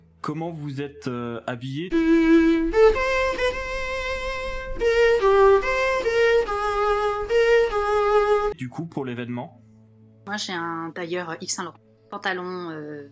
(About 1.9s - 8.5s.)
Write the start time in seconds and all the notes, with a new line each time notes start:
1.92 E4
2.73 A4
2.95 C5
3.37 B4
3.53 C5
4.80 A#4
5.20 G4
5.61 C5
6.04 A#4
6.46 G#4
7.29 A#4
7.69 G#4